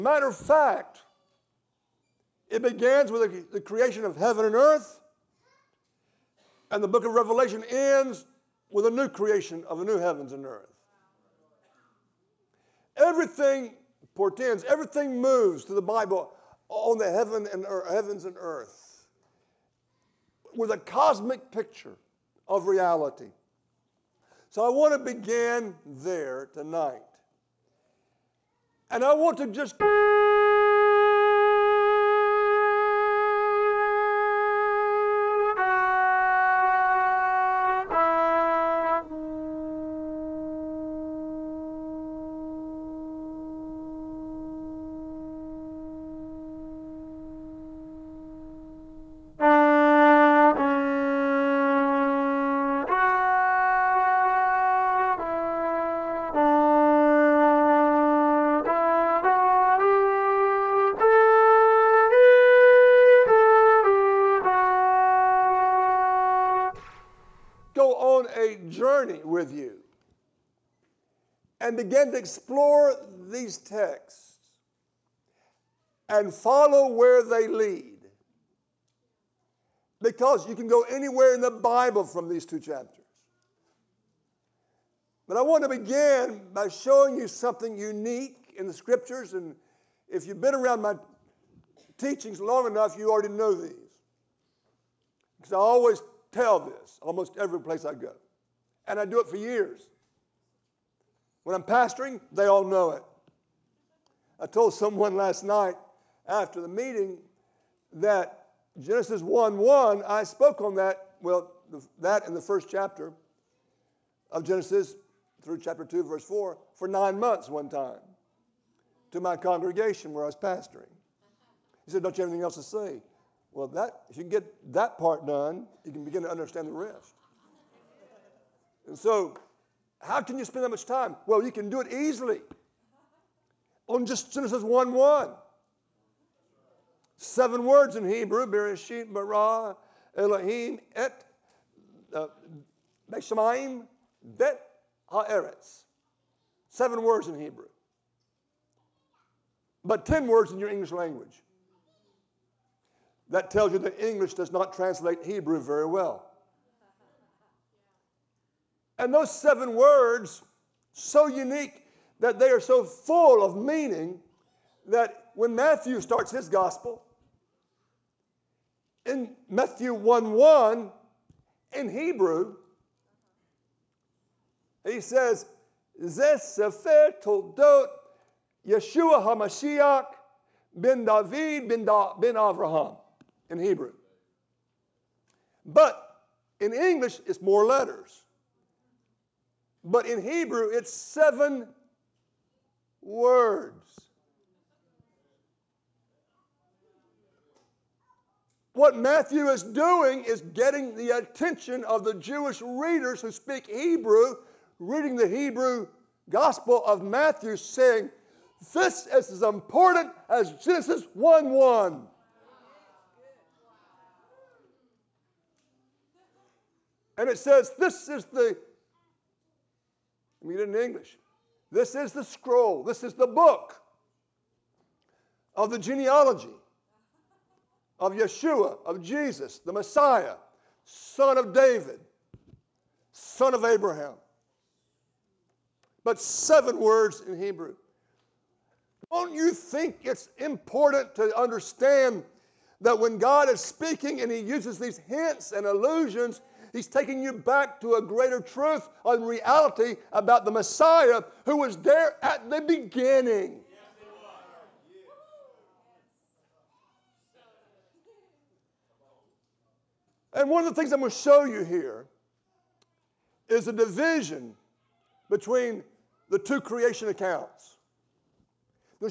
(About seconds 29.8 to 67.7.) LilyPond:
\new Staff \with { instrumentName = "trombone" } { \time 4/4 \tempo 4 = 52 gis'1~ | gis'4 fis'2 e'4 | dis'1~ | dis'1~ |
dis'4 d'4 cis'2 | fis'2 e'4 d'4~ | d'4 e'8 fis'8 g'4 a'4 | b'4 a'8 g'8 fis'2 | }